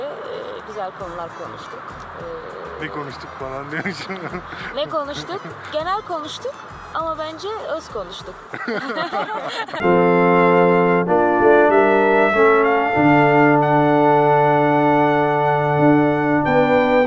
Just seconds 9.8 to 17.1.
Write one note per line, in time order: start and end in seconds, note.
9.80 11.07 F3
9.80 11.06 C4
9.80 11.05 A4
9.80 11.06 F5
11.05 11.38 A#3
11.05 12.32 D4
11.05 11.68 F4
11.05 11.70 D5
11.40 11.69 A3
11.69 12.32 G3
11.69 12.31 A#4
11.69 12.63 E5
12.31 12.95 A3
12.31 12.93 C#4
12.31 16.42 A4
12.63 13.58 F5
12.93 15.79 D3
12.93 17.04 D4
13.61 16.45 F#5
15.79 16.42 D4
16.44 17.07 B3
16.44 17.07 B4
16.44 17.07 G5